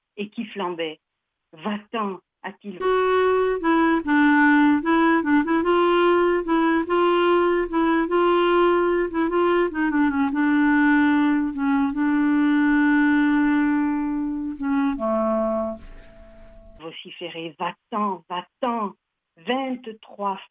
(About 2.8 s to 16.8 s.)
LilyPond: \new Staff \with { instrumentName = "clarinet" } { \time 4/4 \tempo 4 = 148 fis'2 e'4 d'4~ | d'4 e'4 d'8 e'8 f'4~ | f'4 e'4 f'2 | e'4 f'2~ f'8 e'8 |
f'4 dis'8 d'8 cis'8 d'4.~ | d'4. cis'4 d'4.~ | d'1~ | d'4 cis'4 a2 | }